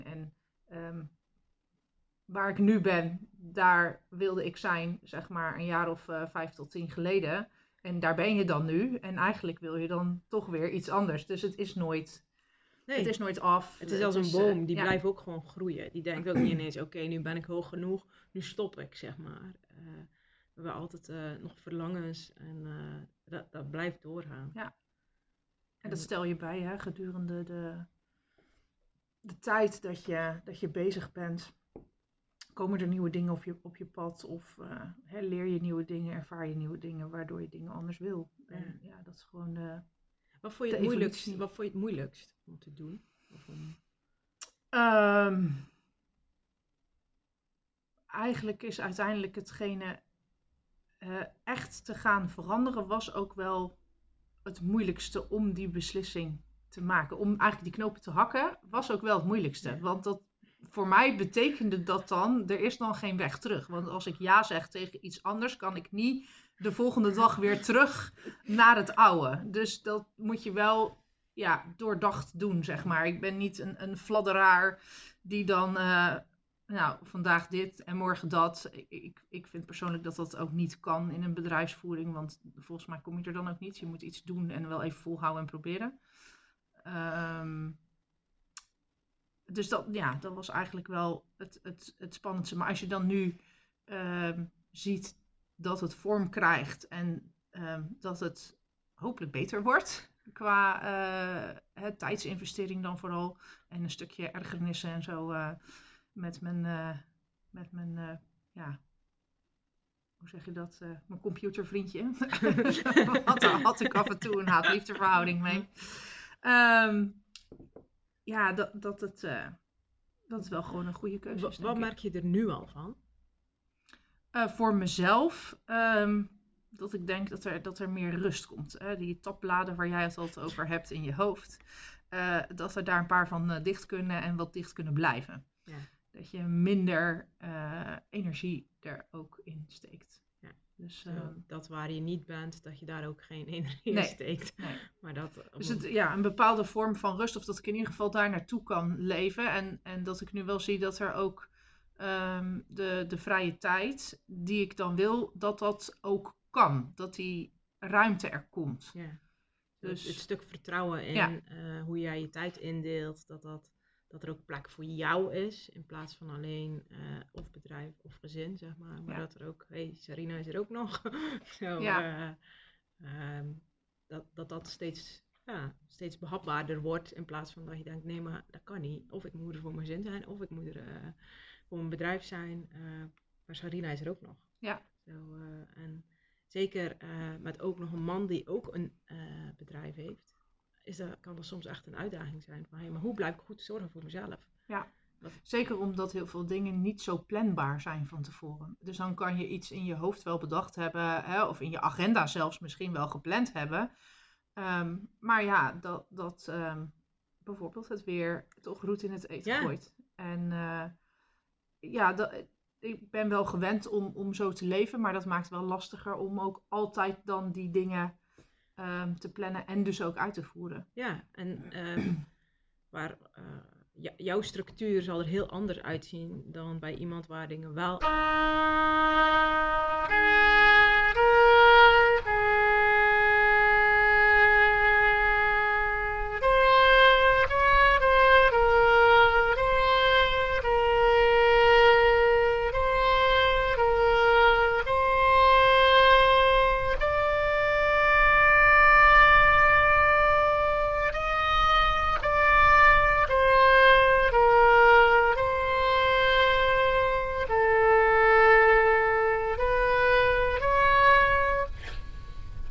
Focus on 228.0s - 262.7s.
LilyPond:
\new Staff \with { instrumentName = "oboe" } { \time 4/4 \tempo 4 = 57 dis'2 gis'4 ais'4 | gis'1 | c''4 cis''8 c''8 ais'4 c''4 | ais'2 c''4 ais'4 |
c''2 d''2~ | d''2 dis''4 d''4 | c''4 ais'4 c''2 | a'2 b'4 cis''4 | }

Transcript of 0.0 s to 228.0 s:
En waar ik nu ben, daar wilde ik zijn, zeg maar, een jaar of eh, vijf tot tien geleden. En daar ben je dan nu. En eigenlijk wil je dan toch weer iets anders. Dus het is nooit, nee, het is nooit af. het is als een eh, boom, die ja. blijft ook gewoon groeien. Die denkt ook niet ineens, oké, nu ben ik hoog genoeg, nu stop ik, zeg maar. Eh, we hebben altijd eh, nog verlangens en eh, dat, dat blijft doorgaan. Ja. En dat stel je bij hè, gedurende de, de tijd dat je, dat je bezig bent. Komen er nieuwe dingen op je, op je pad of eh, hè, leer je nieuwe dingen, ervaar je nieuwe dingen waardoor je dingen anders wil. En ja, dat is gewoon de... Wat vond je het moeilijkst, wat vond je het moeilijkst om te doen? Of om... Ehm, eigenlijk is uiteindelijk hetgene eh, echt te gaan veranderen, was ook wel het moeilijkste om die beslissing te maken. Om eigenlijk die knopen te hakken, was ook wel het moeilijkste. Ja. Want dat, voor mij betekende dat dan, er is dan geen weg terug. Want als ik ja zeg tegen iets anders, kan ik niet de volgende dag weer terug naar het oude. Dus dat moet je wel ja, doordacht doen, zeg maar. Ik ben niet een, een fladderaar die dan, eh, nou, vandaag dit en morgen dat. Ik, ik, vind persoonlijk dat dat ook niet kan in een bedrijfsvoering, want volgens mij kom je er dan ook niet. Je moet iets doen en wel even volhouden en proberen. Ehm, dus dat, ja, dat was eigenlijk wel het, het, het spannendste. Maar als je dan nu ehm, ziet dat het vorm krijgt en ehm, dat het hopelijk beter wordt qua eh, hè, tijdsinvestering dan vooral en een stukje ergernissen en zo eh, met mijn, eh, met mijn ja, hoe zeg je dat, mijn computervriendje. had, had ik af en toe een haat-liefde verhouding mee. Ehm, ja, dat, dat, het, eh, dat het wel gewoon een goede keuze is. Wat ik. merk je er nu al van? Eh, voor mezelf, ehm, dat ik denk dat er, dat er meer rust komt. Hè? Die tabbladen waar jij het altijd over hebt in je hoofd. eh, dat er daar een paar van dicht kunnen en wat dicht kunnen blijven. Ja. Dat je minder energie er ook in steekt. Dus, ehm, dat waar je niet bent, dat je daar ook geen energie Nee. in steekt. nee. Maar dat, Dus het, ja, een bepaalde vorm van rust, of dat ik in ieder geval daar naartoe kan leven. En, en dat ik nu wel zie dat er ook ehm, de, de vrije tijd die ik dan wil, dat dat ook kan. Dat die ruimte er komt. ja. Dus- het stuk vertrouwen in Ja. eh, hoe jij je tijd indeelt, dat, dat, dat er ook plek voor jou is, in plaats van alleen eh, of bedrijf of gezin, zeg maar. Maar Ja. dat er ook, hé, hey, Sarina is er ook nog. Zo, Ja. eh, ehm, dat, dat dat steeds, ja, steeds behapbaarder wordt, in plaats van dat je denkt, nee, maar dat kan niet. Of ik moet er voor mijn zin zijn, of ik moet er eh, voor mijn bedrijf zijn. maar Sarina is er ook nog. Ja. Zo, en zeker met ook nog een man die ook een bedrijf heeft. Is dat, kan dat soms echt een uitdaging zijn. Van, hey, maar hoe blijf ik goed zorgen voor mezelf? Ja, zeker omdat heel veel dingen niet zo planbaar zijn van tevoren. Dus dan kan je iets in je hoofd wel bedacht hebben, hè, of in je agenda zelfs misschien wel gepland hebben. Ehm, maar ja, dat, dat ehm, bijvoorbeeld het weer toch roet in het eten Ja. gooit. En eh, ja, dat, ik ben wel gewend om, om zo te leven, maar dat maakt het wel lastiger om ook altijd dan die dingen ehm, te plannen en dus ook uit te voeren. Ja, en ehm, waar, eh, jouw structuur zal er heel anders uitzien dan bij iemand waar dingen wel